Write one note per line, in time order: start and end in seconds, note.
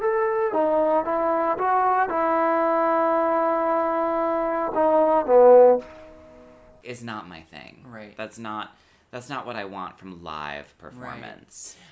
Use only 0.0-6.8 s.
0.00 0.52 A4
0.52 1.04 D#4
1.04 1.57 E4
1.58 2.09 F#4
2.09 4.72 E4
4.74 5.26 D#4
5.26 5.78 B3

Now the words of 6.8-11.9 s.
is not my thing. Right. That's not that's not what I want from live performance.